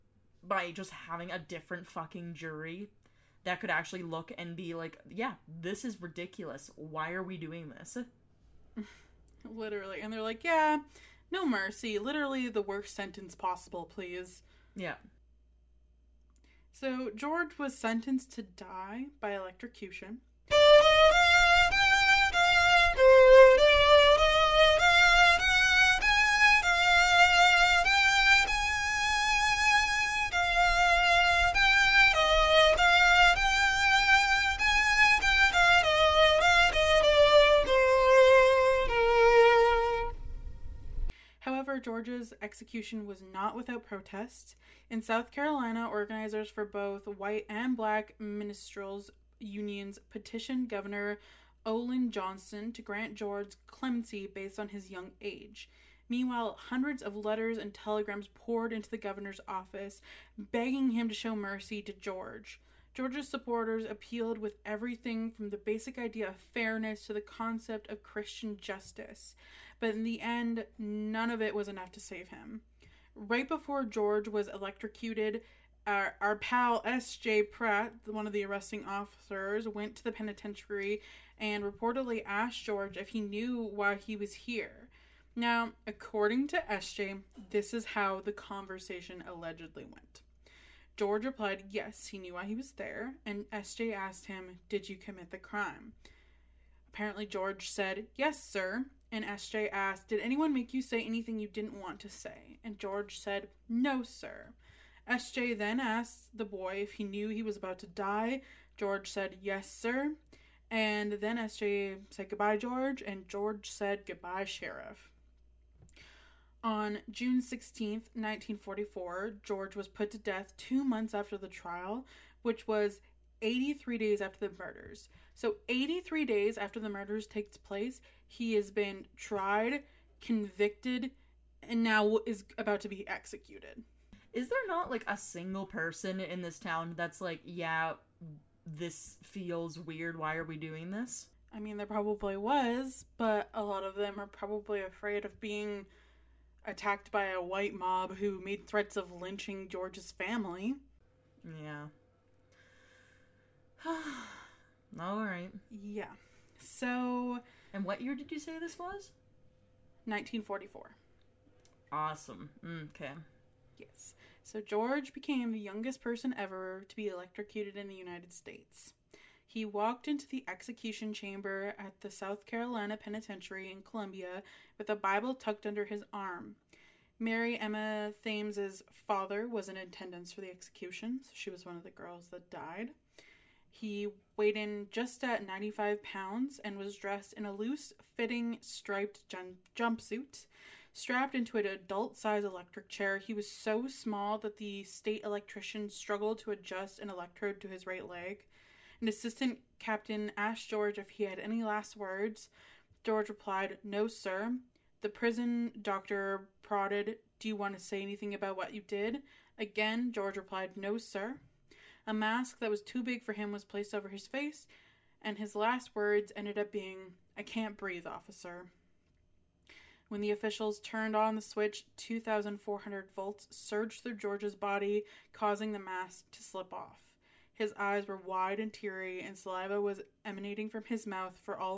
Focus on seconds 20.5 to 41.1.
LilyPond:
\new Staff \with { instrumentName = "violin" } { \time 4/4 \tempo 4 = 98 d''8 dis''8 f''4 g''4 f''4 | c''4 d''4 dis''4 f''4 | fis''4 gis''4 f''2 | g''4 gis''2. |
f''2 g''4 dis''4 | f''4 g''2 gis''4 | g''8 f''8 dis''4 f''8 dis''8 d''4 | c''2 ais'2 | }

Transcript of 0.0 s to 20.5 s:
by just having a different fucking jury that could actually look and be like, yeah, this is ridiculous. Why are we doing this? Literally. And they're like, yeah, No mercy. Literally the worst sentence possible, please. Yeah. So, George was sentenced to die by electrocution.